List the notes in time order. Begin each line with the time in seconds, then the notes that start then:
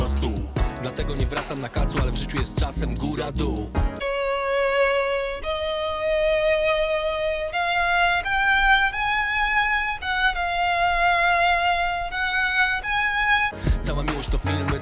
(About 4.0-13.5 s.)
4.00 C#5
5.43 D#5
7.52 F5
8.24 G5
8.92 G#5
10.01 F#5
10.35 F5
12.10 F#5
12.83 G#5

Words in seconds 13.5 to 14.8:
Cała miłość to filmy,